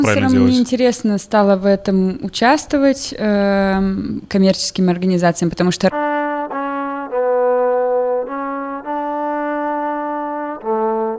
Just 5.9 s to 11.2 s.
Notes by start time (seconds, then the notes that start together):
5.91 D4
6.51 C#4
7.10 B3
8.26 C#4
8.84 D4
10.61 A3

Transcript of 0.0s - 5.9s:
правильно делать. мне интересно стало в этом участвовать э, коммерческим организациям, потому что